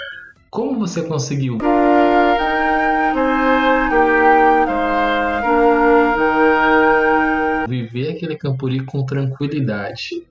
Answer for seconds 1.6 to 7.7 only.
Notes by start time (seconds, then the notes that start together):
1.60 D4 F4 A#4 F5
2.36 D#4 G5
3.13 C4 C5 G#5
3.90 A#3 G4 G5
4.66 G#3 C5 F5
5.42 A#3 D4 A#4
6.13 D#3 D#4 G5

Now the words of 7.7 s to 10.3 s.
viver aquele Campuri com tranquilidade?